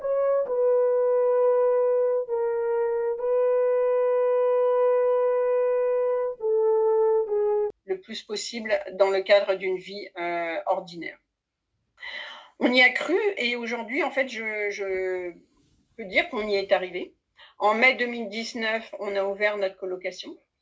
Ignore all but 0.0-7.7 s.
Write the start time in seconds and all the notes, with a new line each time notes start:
0.00 C#5
0.46 B4
2.28 A#4
3.18 B4
6.40 A4
7.27 G#4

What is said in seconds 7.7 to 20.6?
le plus possible dans le cadre d'une vie ordinaire. On y a cru et aujourd'hui, en fait, je, je peux dire qu'on y est arrivé. En mai 2019, on a ouvert notre colocation.